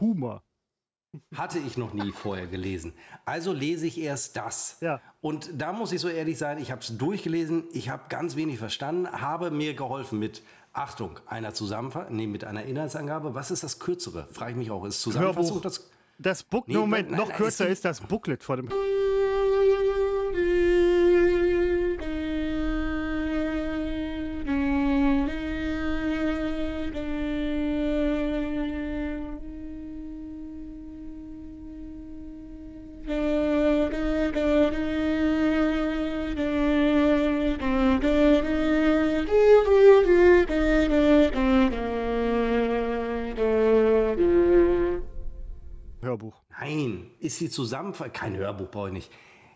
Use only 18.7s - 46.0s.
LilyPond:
\new Staff \with { instrumentName = "viola" } { \time 4/4 \tempo 4 = 73 g'2 f'2 | dis'2. cis'4 | dis'2 d'2~ | d'4 dis'2.~ |
dis'4. d'4 dis'8 d'8 dis'8~ | dis'4. d'4. c'8 d'8 | dis'4 gis'8 g'8 f'8 dis'8 d'8 c'8 | ais2 a4 f4 | }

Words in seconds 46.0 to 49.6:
Hörbuch. Nein, ist die Zusammenfassung. Kein Hörbuch brauche ich nicht.